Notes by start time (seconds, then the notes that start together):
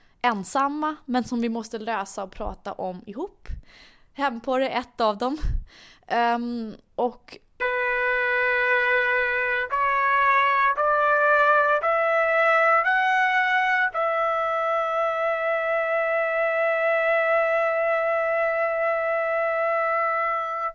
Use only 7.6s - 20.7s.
7.60 B4
9.70 C#5
10.76 D5
11.82 E5
12.84 F#5
13.93 E5